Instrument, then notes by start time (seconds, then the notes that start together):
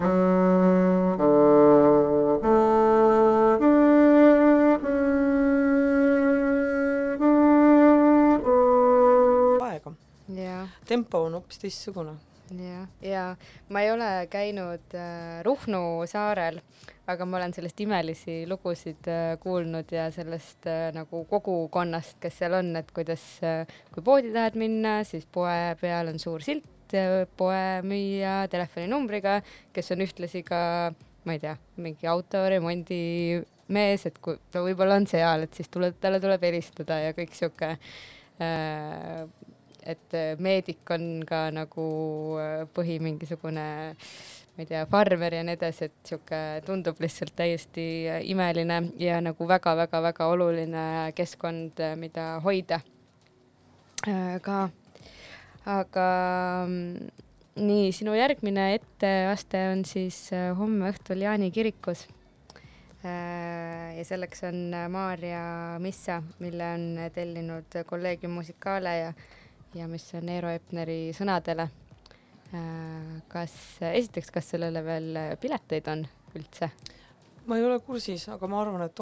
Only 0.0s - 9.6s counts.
bassoon
0.00 F#3
1.17 D3
2.42 A3
3.58 D4
4.82 C#4
7.18 D4
8.42 B3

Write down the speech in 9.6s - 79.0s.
aega, jah, tempo on hoopis teistsugune. jah, ja ma ei ole käinud äh, Ruhnu saarel, aga ma olen sellest imelisi lugusid äh, kuulnud ja sellest äh, nagu kogukonnast, kes seal on, et kuidas äh,, kui poodi tahad minna, siis poe peal on suur silt äh, poemüüja telefoninumbriga, kes on ühtlasi ka, ma ei tea, mingi autoremondimees, et kui ta võib-olla on seal, et siis tuleb, talle tuleb helistada ja kõik sihuke äh, et äh, meedik on ka nagu äh, põhi mingisugune ma ei tea, farmer ja nii edasi, et niisugune tundub lihtsalt täiesti äh, imeline ja nagu väga-väga-väga oluline keskkond, mida hoida ka. aga mm, nii, sinu järgmine etteaste on siis homme õhtul Jaani kirikus ja selleks on Maarja Missa, mille on tellinud Collegium Musicale ja, ja mis on Eero Epneri sõnadele. kas, esiteks, kas sellele veel pileteid on üldse? ma ei ole kursis, aga ma arvan, et